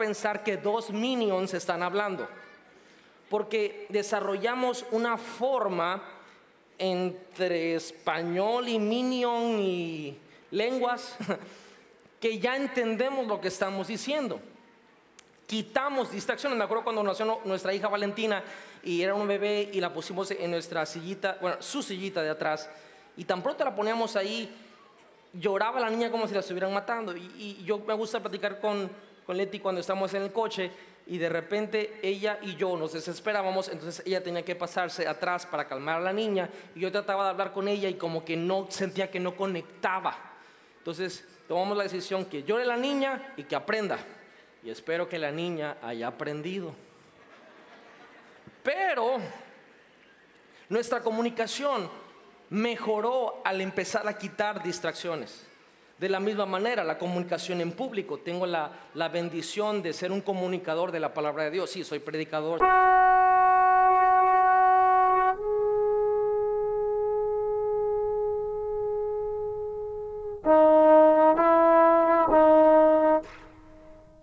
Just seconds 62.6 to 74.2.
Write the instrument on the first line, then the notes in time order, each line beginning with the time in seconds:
trombone
62.60 F#4
65.35 G#4
70.44 D#4
71.36 E4
72.30 D#4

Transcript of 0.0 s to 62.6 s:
pensar que dos minions están hablando, porque desarrollamos una forma entre español y minion y lenguas que ya entendemos lo que estamos diciendo quitamos distracciones. Me acuerdo cuando nació nuestra hija Valentina y era un bebé y la pusimos en nuestra sillita, bueno, su sillita de atrás. Y tan pronto la poníamos ahí, lloraba la niña como si la estuvieran matando. Y, yo me gusta platicar con, con Leti cuando estamos en el coche y de repente ella y yo nos desesperábamos, entonces ella tenía que pasarse atrás para calmar a la niña y yo trataba de hablar con ella y como que no sentía que no conectaba. Entonces tomamos la decisión que llore la niña y que aprenda. Y espero que la niña haya aprendido. Pero nuestra comunicación mejoró al empezar a quitar distracciones. De la misma manera, la comunicación en público. Tengo la, bendición de ser un comunicador de la palabra de Dios. Sí, soy predicador,